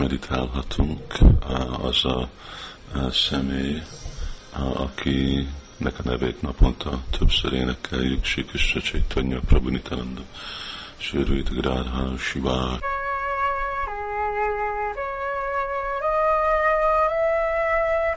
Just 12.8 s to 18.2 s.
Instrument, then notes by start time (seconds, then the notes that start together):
flute
12.81 C#5
13.86 G#4
14.95 C#5
16.01 D#5
17.08 E5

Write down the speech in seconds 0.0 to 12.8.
meditálhatunk az a személy, aki nek a nevét naponta többször énekeljük, Sikisra Chaitanya Prabhu Nitananda, Sérvét Grádha, Shiva,